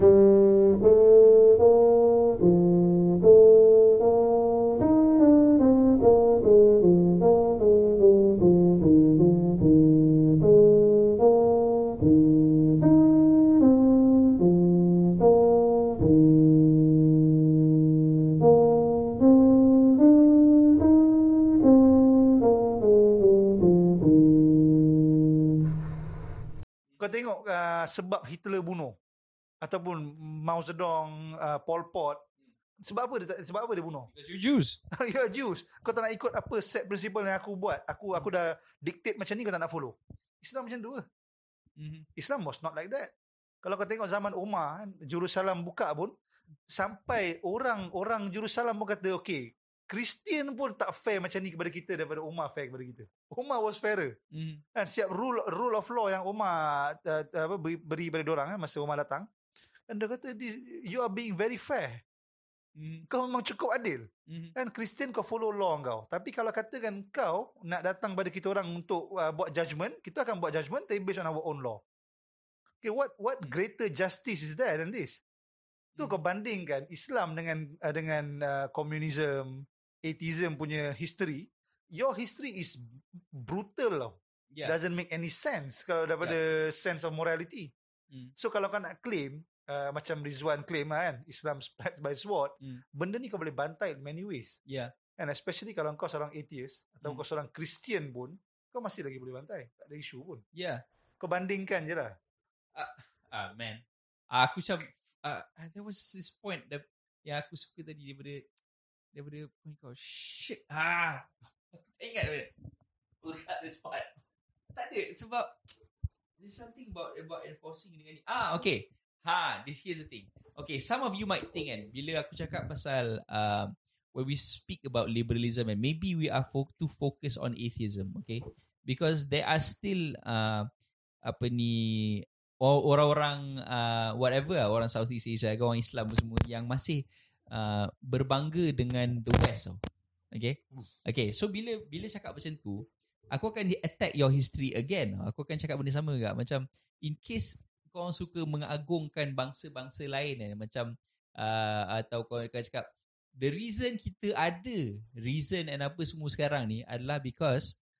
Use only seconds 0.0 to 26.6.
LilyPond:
\new Staff \with { instrumentName = "tuba" } { \time 4/4 \tempo 4 = 75 g4 a4 ais4 f4 | a4 ais4 dis'8 d'8 c'8 ais8 | gis8 f8 ais8 gis8 g8 f8 dis8 f8 | dis4 gis4 ais4 dis4 |
dis'4 c'4 f4 ais4 | dis2. ais4 | c'4 d'4 dis'4 c'4 | ais8 gis8 g8 f8 dis2 | }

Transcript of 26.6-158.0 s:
Kau tengok uh, sebab Hitler bunuh ataupun Mao Zedong, uh, Pol Pot, sebab apa dia sebab apa dia bunuh? because you Jews you are Jews. Kau tak nak ikut apa set principle yang aku buat. Aku aku dah dictate macam ni kau tak nak follow. Islam macam tu ke? mm-hmm. Islam was not like that. Kalau kau tengok zaman Umar, kan, Jerusalem buka pun sampai orang-orang Jerusalem pun kata okay, Kristian pun tak fair macam ni kepada kita daripada Umar fair kepada kita. Umar was fairer. Mm-hmm. Kan siap rule rule of law yang Umar uh, apa beri, beri pada orang kan masa Umar datang. Dan dia kata you are being very fair. Mm-hmm. Kau memang cukup adil. Mm-hmm. Kan Kristian kau follow law kau. Tapi kalau katakan kau nak datang pada kita orang untuk uh, buat judgement, kita akan buat judgement tapi based on our own law. Okay, what what greater justice is there than this? Tu kau bandingkan Islam dengan uh, dengan uh, communism, atheism punya history. Your history is brutal tau. yeah Doesn't make any sense kalau daripada sense of morality. Mm. So kalau kau nak claim uh, macam Rizwan claim lah kan, Islam spreads by sword, Mm. benda ni kau boleh bantai in many ways. yeah And especially kalau kau seorang atheist atau Hmm. kau seorang Christian pun, kau masih lagi boleh bantai. Tak ada isu pun. yeah Kau bandingkan je lah. ah man ah, aku macam ah, there was this point that yang aku suka tadi daripada daripada point kau shit ah aku tak ingat daripada look at this part tak ada sebab there's something about about enforcing dengan ni ah okay ha this here's the thing okay some of you might think kan bila aku cakap pasal um, when we speak about liberalism and maybe we are fo- too focused on atheism okay because there are still uh, apa ni or- orang-orang uh, whatever lah, orang Southeast Asia orang Islam semua yang masih uh, berbangga dengan the West tau. Okay? Okay, so bila bila cakap macam tu, aku akan attack your history again. Aku akan cakap benda sama juga. Macam in case kau orang suka mengagungkan bangsa-bangsa lain eh, macam uh, atau kau akan cakap the reason kita ada reason and apa semua sekarang ni adalah because